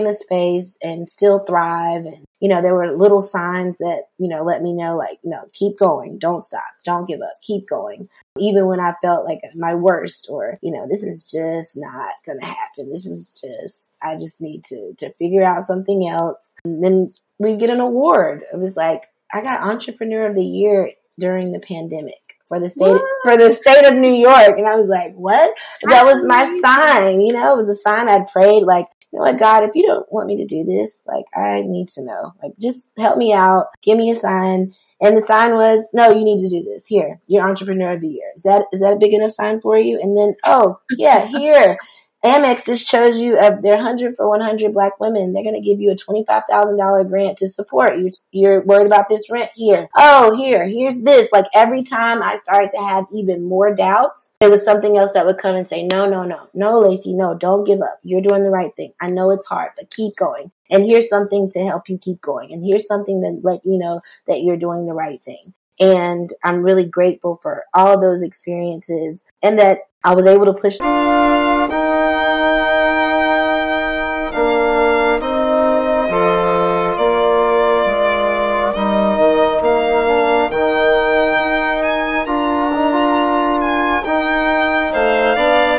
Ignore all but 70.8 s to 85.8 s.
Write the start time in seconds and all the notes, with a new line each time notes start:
70.80 D4 F4 A#4 F5
71.69 D#4 G5
74.31 A#3 D4 F5
75.20 C4 D#4 D#5
76.08 F3 F4 A4
76.96 A#3 A#4 D5
77.85 G#3
78.73 G3 D#4 D#5
79.18 D#3
79.61 A#3 F5
80.07 D4
80.50 D#3 D#4 G5
81.38 D#4
81.82 G#5
82.25 D4 F4 A#5
82.74 D#4
82.92 F4
83.61 G#5
84.04 D#4 G5
84.92 A3 C5 F5
85.35 B3 D4 D5